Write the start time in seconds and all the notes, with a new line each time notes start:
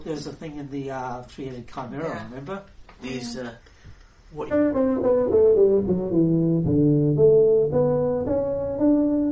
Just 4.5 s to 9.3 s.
4.50 D4
4.73 C4
5.02 B3
5.30 A3
5.55 G3
5.87 F#3
6.11 E3
6.65 D3
7.16 A3
7.71 B3
8.26 C#4
8.79 D4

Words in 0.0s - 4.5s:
there was a thing in the uh, three-headed chimera. Yeah. Remember? There's uh, what